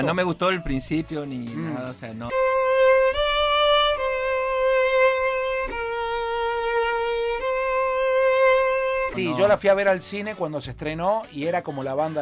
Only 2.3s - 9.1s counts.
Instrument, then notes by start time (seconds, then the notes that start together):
violin
2.30 C5
3.13 D5
3.97 C5
5.70 A#4
7.40 C5